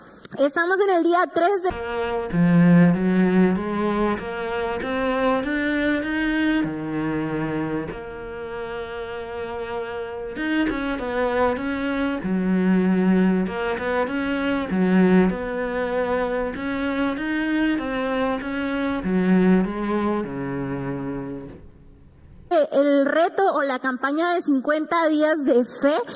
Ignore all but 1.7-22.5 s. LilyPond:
\new Staff \with { instrumentName = "cello" } { \time 4/4 \tempo 4 = 97 ais4 f4 fis4 gis4 | ais4 c'4 d'4 dis'4 | dis2 ais2~ | ais2 dis'8 cis'8 b4 |
cis'4 fis2 ais8 b8 | cis'4 fis4 b2 | cis'4 dis'4 c'4 cis'4 | fis4 gis4 cis2 | }